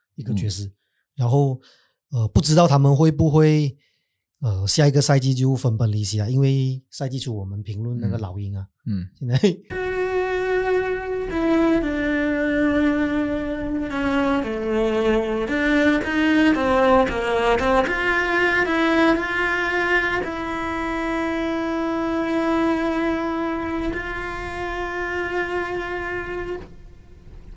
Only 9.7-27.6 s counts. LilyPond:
\new Staff \with { instrumentName = "cello" } { \time 4/4 \tempo 4 = 114 fis'2. e'4 | d'1 | cis'4 a2 d'4 | dis'4 c'4 ais4 c'8 f'8~ |
f'4 e'4 f'2 | e'1~ | e'2. f'4~ | f'1 | }